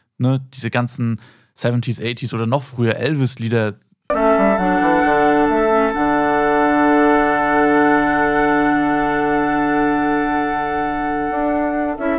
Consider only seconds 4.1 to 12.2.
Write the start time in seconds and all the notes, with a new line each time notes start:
4.10 A3 C#4 A4 E5
4.37 G3
4.57 F#3 D4 F#5
4.80 E3
5.04 D3
5.48 A3 E5
5.69 C#4
5.93 D3 D4 F#5
11.30 D4
11.97 C#4 E4 E5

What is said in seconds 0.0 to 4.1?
ne, diese ganzen 70s, 80s oder noch früher Elvis-Lieder.